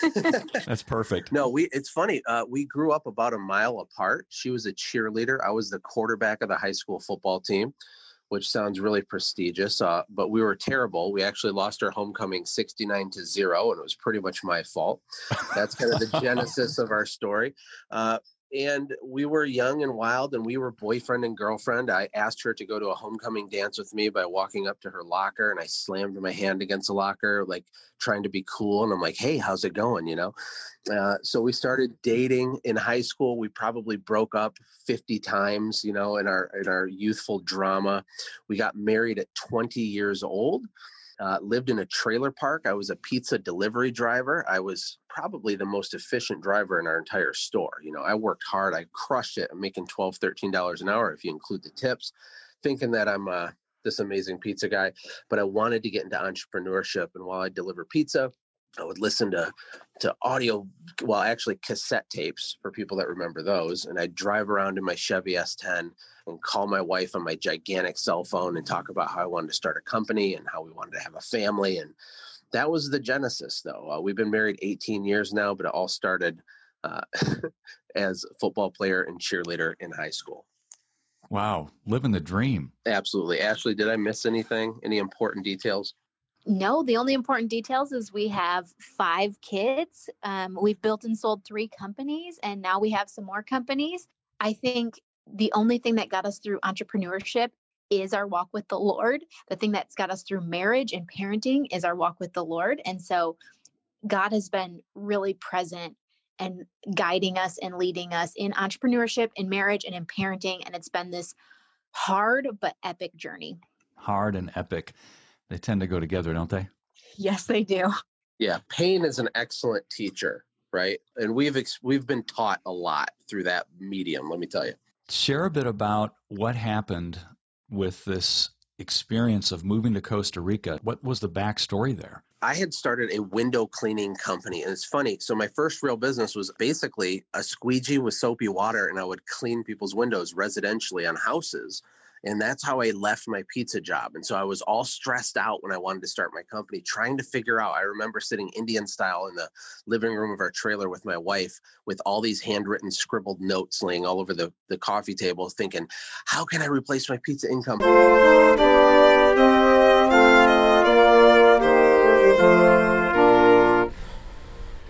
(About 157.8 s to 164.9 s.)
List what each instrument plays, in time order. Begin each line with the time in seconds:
157.80 bassoon A3, saxophone F4, violin C5, trumpet C5
158.20 saxophone D#4
158.54 saxophone D4, trumpet G4, violin D5
158.61 bassoon B3
159.34 saxophone C4, bassoon C4, violin D#5
160.10 bassoon A3, trumpet F4, violin F5
160.46 violin D#5
160.84 bassoon A#3, saxophone A#3, violin D5
161.59 bassoon D#3, trumpet G4, violin C5
161.99 saxophone A3
162.18 saxophone G3
162.35 bassoon F3, saxophone A3, trumpet F4
163.12 bassoon A#2, saxophone D4, violin A#4